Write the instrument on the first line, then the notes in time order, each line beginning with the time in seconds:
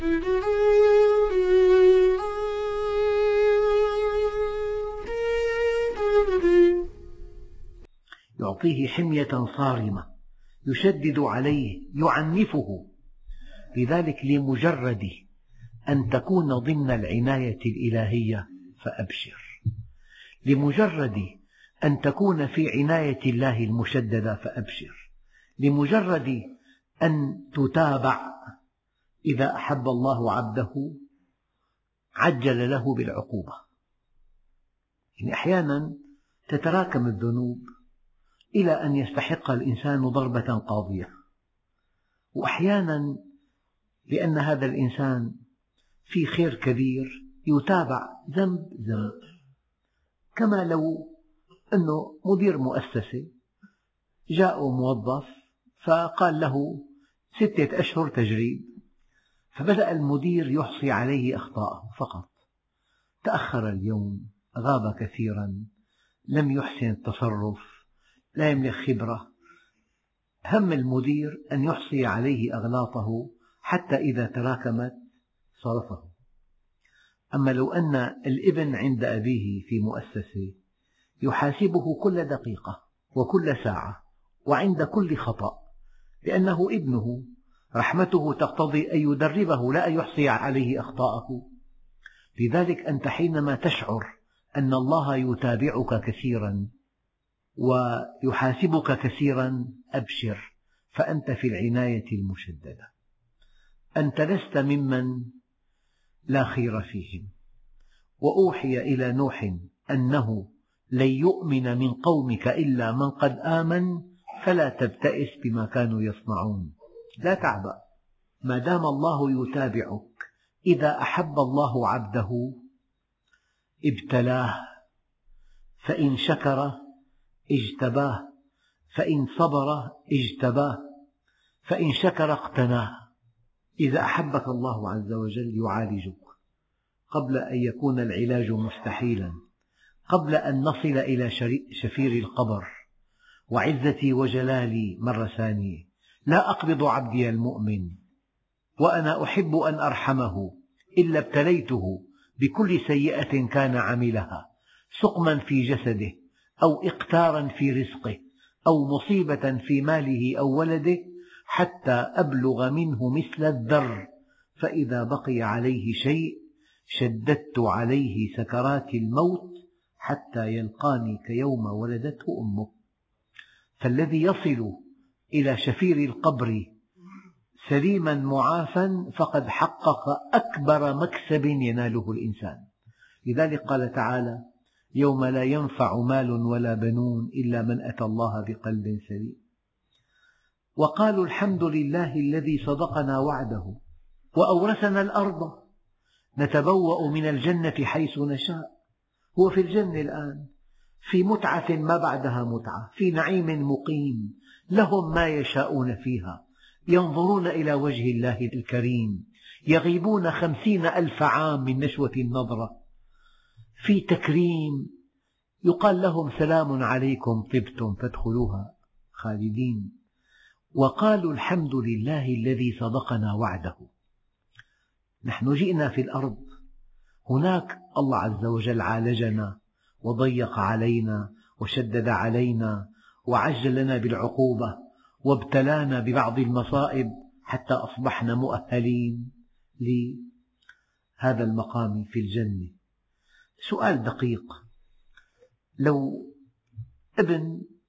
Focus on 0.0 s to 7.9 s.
viola
0.00 E4
0.22 F#4
0.42 G#4
1.30 F#4
2.18 G#4
5.06 A#4
5.96 G#4
6.28 F#4
6.41 F4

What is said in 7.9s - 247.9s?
يعطيه حمية صارمة يشدد عليه يعنفه. لذلك لمجرد أن تكون ضمن العناية الإلهية فأبشر. لمجرد أن تكون في عناية الله المشددة فأبشر. لمجرد أن تتابع إذا أحب الله عبده عجل له بالعقوبة. يعني أحيانا تتراكم الذنوب إلى أن يستحق الإنسان ضربة قاضية. وأحيانا لأن هذا الإنسان في خير كبير يتابع ذنب ذنب كما لو أنه مدير مؤسسة جاء موظف فقال له ستة أشهر تجريب. فبدأ المدير يحصي عليه أخطاءه فقط. تأخر اليوم غاب كثيرا لم يحسن التصرف لا يملك خبرة. هم المدير أن يحصي عليه أغلاطه حتى إذا تراكمت صرفه. أما لو أن الابن عند أبيه في مؤسسة يحاسبه كل دقيقة وكل ساعة وعند كل خطأ لأنه ابنه رحمته تقتضي أن يدربه لا أن يحصي عليه أخطاءه. لذلك أنت حينما تشعر أن الله يتابعك كثيرا ويحاسبك كثيرا أبشر فأنت في العناية المشددة. أنت لست ممن لا خير فيهم. وأوحي إلى نوح أنه لن يؤمن من قومك إلا من قد آمن فلا تبتئس بما كانوا يصنعون. لا تعبأ ما دام الله يتابعك إذا أحب الله عبده ابتلاه فإن شكر اجتباه فإن صبر اجتباه فإن شكر اقتناه. إذا أحبك الله عز وجل يعالجك. قبل أن يكون العلاج مستحيلا. قبل أن نصل إلى شفير القبر. وعزتي وجلالي مرة ثانية. لا أقبض عبدي المؤمن وأنا أحب أن أرحمه إلا ابتليته بكل سيئة كان عملها سقما في جسده أو إقتارا في رزقه أو مصيبة في ماله أو ولده حتى أبلغ منه مثل الذر. فإذا بقي عليه شيء شددت عليه سكرات الموت حتى يلقاني كيوم ولدته أمه. فالذي يصل إلى شفير القبر. سليما معافى فقد حقق أكبر مكسب يناله الإنسان. لذلك قال تعالى يوم لا ينفع مال ولا بنون إلا من أتى الله بقلب سليم. وقالوا الحمد لله الذي صدقنا وعده وأورثنا الأرض. نتبوأ من الجنة حيث نشاء. هو في الجنة الآن. في متعة ما بعدها متعة في نعيم مقيم لهم ما يشاءون فيها. ينظرون إلى وجه الله الكريم يغيبون خمسين ألف عام من نشوة النظرة. في تكريم يقال لهم سلام عليكم طبتم فادخلوها خالدين. وقالوا الحمد لله الذي صدقنا وعده. نحن جئنا في الأرض هناك الله عز وجل عالجنا. وضيق علينا وشدد علينا وعجل لنا بالعقوبة وابتلانا ببعض المصائب حتى أصبحنا مؤهلين لهذا المقام في الجنة. سؤال دقيق. لو ابن